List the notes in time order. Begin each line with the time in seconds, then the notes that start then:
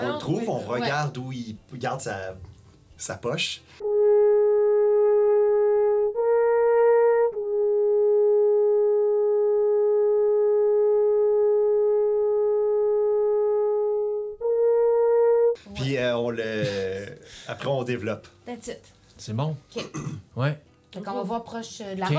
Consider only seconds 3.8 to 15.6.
3.80 G#4
6.14 A#4
7.32 G#4
14.40 A#4